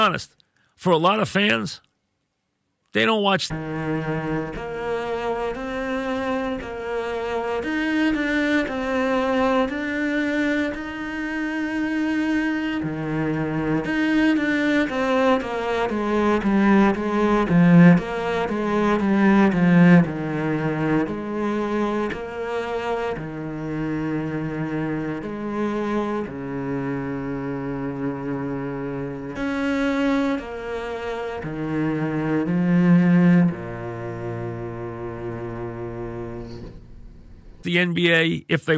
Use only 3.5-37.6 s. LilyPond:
\new Staff \with { instrumentName = "cello" } { \time 4/4 \tempo 4 = 58 dis4 ais4 c'4 ais4 | dis'8 d'8 c'4 d'4 dis'4~ | dis'4 dis4 dis'8 d'8 c'8 ais8 | gis8 g8 gis8 f8 ais8 gis8 g8 f8 |
dis4 gis4 ais4 dis4~ | dis4 gis4 cis2~ | cis4 cis'4 ais4 dis4 | f4 ais,2. | }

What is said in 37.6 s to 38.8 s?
the NBA if they